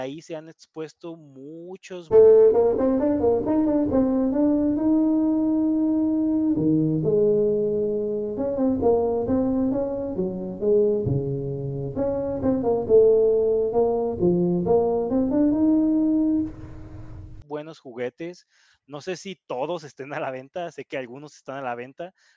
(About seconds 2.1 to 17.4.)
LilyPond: \new Staff \with { instrumentName = "tuba" } { \time 4/4 \tempo 4 = 134 a4 ais8 c'8 d'8 ais8 dis'8 d'8 | c'4 d'4 dis'2~ | dis'2 dis4 gis4~ | gis2 cis'8 c'8 ais4 |
c'4 cis'4 fis4 gis4 | cis2 cis'4 c'8 ais8 | a2 ais4 f4 | ais4 c'8 d'8 dis'2 | }